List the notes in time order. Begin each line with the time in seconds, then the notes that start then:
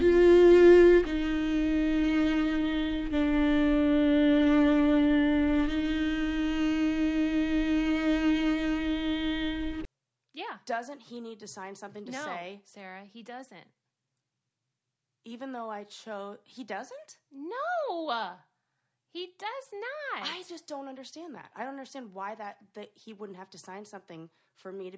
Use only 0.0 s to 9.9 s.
0.00 F4
1.05 D#4
3.11 D4
5.68 D#4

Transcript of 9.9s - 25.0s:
Yeah. Doesn't he need to sign something to no, say, Sarah, he doesn't. even though I chose? He doesn't. No, he does not. I just don't understand that. I don't understand why that that he wouldn't have to sign something for me to